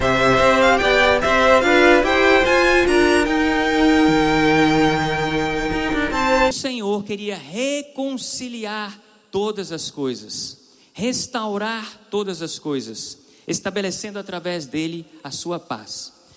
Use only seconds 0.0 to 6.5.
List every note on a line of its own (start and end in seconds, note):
0.00 0.39 C3
0.00 1.61 G4
0.00 0.79 C5
0.00 0.61 E5
0.39 0.79 C4
0.61 0.77 F5
0.77 1.22 B3
0.77 1.20 D5
0.77 1.18 G5
1.21 1.63 C4
1.21 1.64 C5
1.21 1.60 E5
1.60 2.02 D4
1.60 2.01 F4
1.60 2.05 B4
1.60 2.01 F5
2.01 2.43 E4
2.01 2.42 G4
2.01 2.87 C5
2.01 2.45 G5
2.44 3.25 F4
2.44 2.86 F4
2.44 2.86 G#5
2.86 3.27 D4
2.86 6.12 A#4
2.86 3.25 A#5
3.25 6.51 D#4
3.25 4.07 D#4
3.25 6.10 G5
4.07 5.71 D#3
5.72 5.93 D#4
5.93 6.10 D4
6.10 6.51 C4
6.10 6.51 C5
6.10 6.51 A5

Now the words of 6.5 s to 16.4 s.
Senhor queria reconciliar todas as coisas, restaurar todas as coisas, estabelecendo através dele a sua paz.